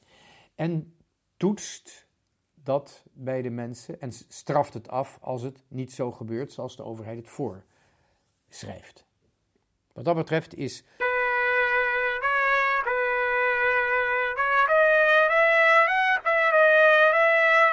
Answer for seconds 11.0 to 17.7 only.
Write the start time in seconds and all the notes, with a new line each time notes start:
11.00 B4
12.21 C#5
12.85 B4
14.36 C#5
14.68 D#5
15.29 E5
15.87 F#5
16.24 E5
16.52 D#5
17.13 E5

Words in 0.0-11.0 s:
en toetst dat bij de mensen en straft het af als het niet zo gebeurt zoals de overheid het voorschrijft. Wat dat betreft is